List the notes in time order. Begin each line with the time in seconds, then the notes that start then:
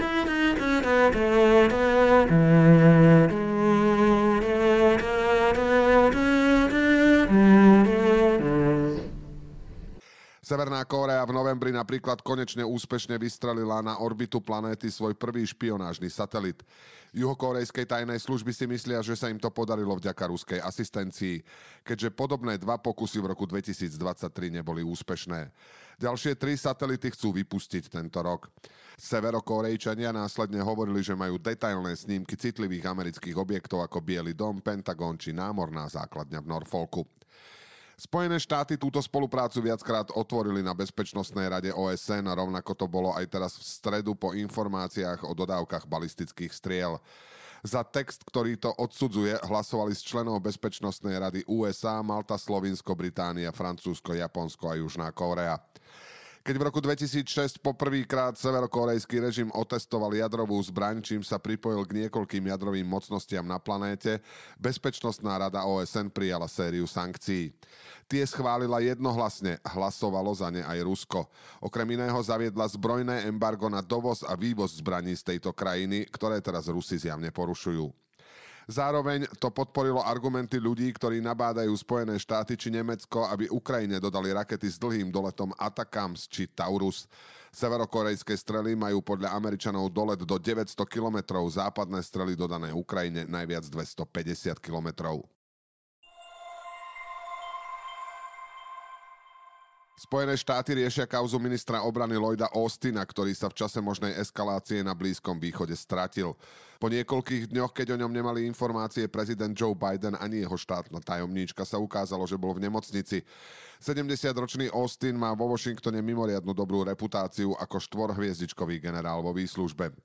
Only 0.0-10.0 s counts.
0.00 E4
0.26 D#4
0.59 C#4
0.83 B3
1.13 A3
1.70 B3
2.29 E3
3.29 G#3
4.42 A3
4.99 A#3
5.55 B3
6.12 C#4
6.70 D4
7.28 G3
7.85 A3
8.39 D3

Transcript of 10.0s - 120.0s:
Severná Kórea v novembri napríklad konečne úspešne vystrelila na orbitu planéty svoj prvý špionážny satelit. Juhokorejskej tajnej služby si myslia, že sa im to podarilo vďaka ruskej asistencii, keďže podobné dva pokusy v roku 2023 neboli úspešné. Ďalšie tri satelity chcú vypustiť tento rok. Severokorejčania následne hovorili, že majú detailné snímky citlivých amerických objektov ako Biely dom, Pentagon či námorná základňa v Norfolku. Spojené štáty túto spoluprácu viackrát otvorili na Bezpečnostnej rade OSN a rovnako to bolo aj teraz v stredu po informáciách o dodávkach balistických striel. Za text, ktorý to odsudzuje, hlasovali z členov Bezpečnostnej rady USA, Malta, Slovinsko, Británia, Francúzsko, Japonsko a Južná Kórea. Keď v roku 2006 poprvýkrát severokorejský režim otestoval jadrovú zbraň, čím sa pripojil k niekoľkým jadrovým mocnostiam na planéte, Bezpečnostná rada OSN prijala sériu sankcií. Tie schválila jednohlasne, hlasovalo za ne aj Rusko. Okrem iného zaviedla zbrojné embargo na dovoz a vývoz zbraní z tejto krajiny, ktoré teraz Rusi zjavne porušujú. Zároveň to podporilo argumenty ľudí, ktorí nabádajú Spojené štáty či Nemecko, aby Ukrajine dodali rakety s dlhým doletom Atakams či Taurus. Severokorejské strely majú podľa Američanov dolet do 900 km, západné strely dodané Ukrajine najviac 250 km. Spojené štáty riešia kauzu ministra obrany Lloyda Austina, ktorý sa v čase možnej eskalácie na Blízkom východe stratil. Po niekoľkých dňoch, keď o ňom nemali informácie prezident Joe Biden ani jeho štátna tajomníčka, sa ukázalo, že bol v nemocnici. 70-ročný Austin má vo Washingtone mimoriadnu dobrú reputáciu ako štvorhviezdičkový generál vo výslužbe.